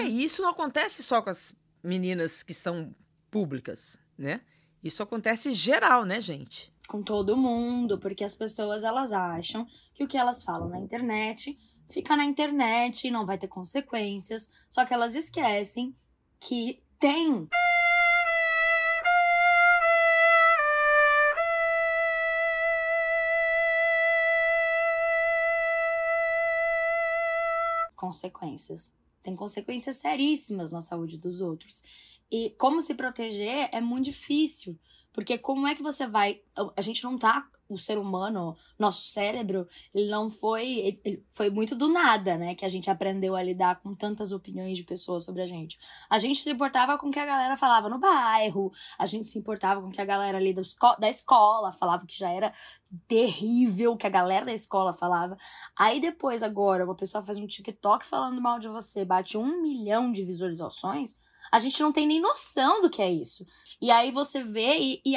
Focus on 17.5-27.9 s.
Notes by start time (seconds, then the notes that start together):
17.52 F5
18.25 E5
19.04 F5
19.80 E5
20.56 D5
21.36 E5